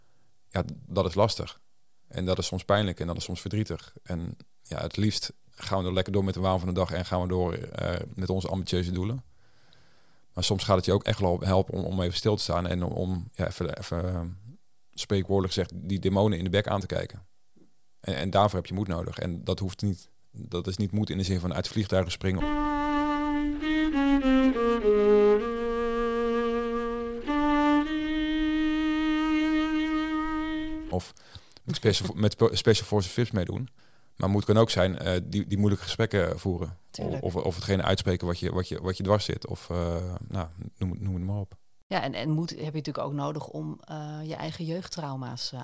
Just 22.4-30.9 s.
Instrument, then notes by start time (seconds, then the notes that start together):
viola
22.40 D4
23.61 D#4
23.92 C#4
24.21 C4
24.54 A#3
24.81 G#3
25.40 A#3
27.27 D4
27.85 D#4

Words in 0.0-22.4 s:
Ja, dat is lastig. En dat is soms pijnlijk en dat is soms verdrietig. En ja, het liefst gaan we er lekker door met de waan van de dag en gaan we door eh, met onze ambitieuze doelen. Maar soms gaat het je ook echt wel helpen om, om even stil te staan en om, om ja, even, even eh, spreekwoordelijk gezegd die demonen in de bek aan te kijken. En, en daarvoor heb je moed nodig. En dat hoeft niet, dat is niet moed in de zin van uit vliegtuigen springen